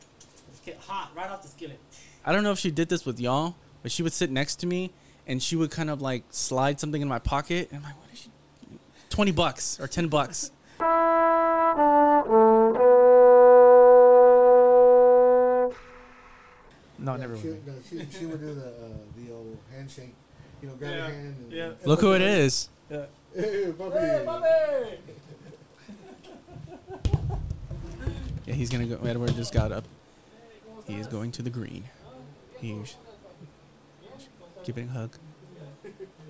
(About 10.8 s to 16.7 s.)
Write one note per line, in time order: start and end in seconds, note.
10.80 11.75 E4
11.75 12.24 D4
12.25 12.74 A3
12.76 15.71 B3